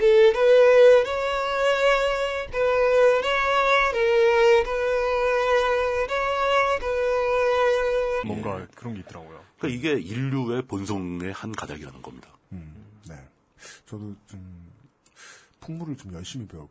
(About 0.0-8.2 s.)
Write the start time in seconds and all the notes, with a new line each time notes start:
0.00 A4
0.34 B4
1.04 C#5
2.52 B4
3.22 C#5
3.92 A#4
4.65 B4
6.08 C#5
6.81 B4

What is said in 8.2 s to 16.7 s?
뭔가 그런 게 있더라고요. 그러니까 이게 인류의 본성의 한 가닥이라는 겁니다. 네. 저도 좀 풍물을 좀 열심히 배울